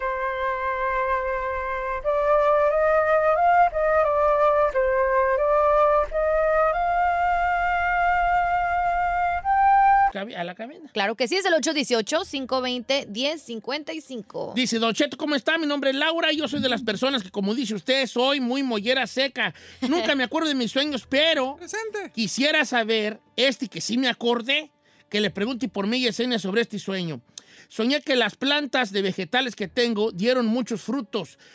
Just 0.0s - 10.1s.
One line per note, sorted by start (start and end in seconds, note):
0.00 2.02 C5
2.03 2.70 D5
2.70 3.35 D#5
3.35 3.69 F5
3.72 4.04 D#5
4.04 4.71 D5
4.73 5.37 C5
5.37 6.05 D5
6.11 6.72 D#5
6.72 9.42 F5
9.42 10.10 G5